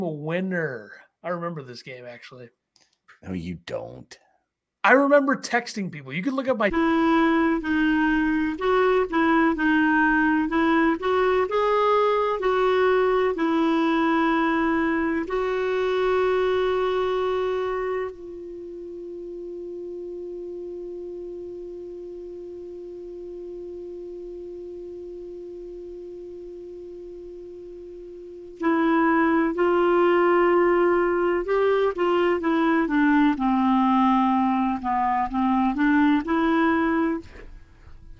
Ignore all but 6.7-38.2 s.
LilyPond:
\new Staff \with { instrumentName = "clarinet" } { \time 4/4 \tempo 4 = 63 e'4 dis'4 fis'8 e'8 dis'4 | e'8 fis'8 gis'4 fis'4 e'4~ | e'4 fis'2. | f'1~ |
f'1~ | f'2. e'4 | f'2 g'8 f'8 e'8 d'8 | c'4. b8 c'8 d'8 e'4 | }